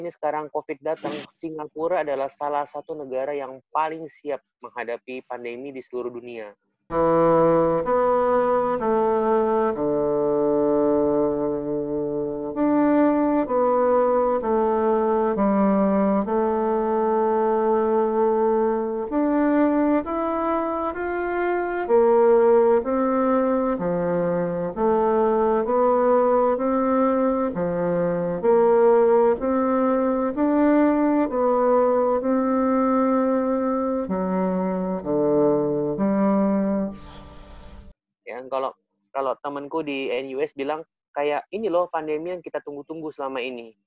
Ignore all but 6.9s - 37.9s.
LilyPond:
\new Staff \with { instrumentName = "bassoon" } { \time 4/4 \tempo 4 = 64 e4 b4 a4 d4~ | d2 d'4 b4 | a4 g4 a2~ | a4 d'4 e'4 f'4 |
ais4 c'4 f4 a4 | b4 c'4 f4 ais4 | c'4 d'4 b4 c'4~ | c'4 fis4 d4 g4 | }